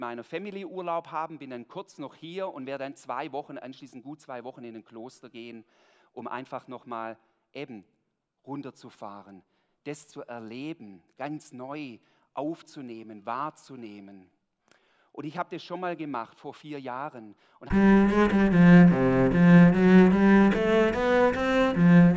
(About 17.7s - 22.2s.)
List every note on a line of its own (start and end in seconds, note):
17.71 18.09 G3
18.09 18.30 G#3
18.31 18.51 G3
18.51 18.91 F3
18.91 19.31 C3
19.32 19.73 F3
19.73 20.11 F#3
20.11 20.51 G3
20.54 20.93 A3
20.93 21.34 B3
21.34 21.74 C4
21.75 22.15 F3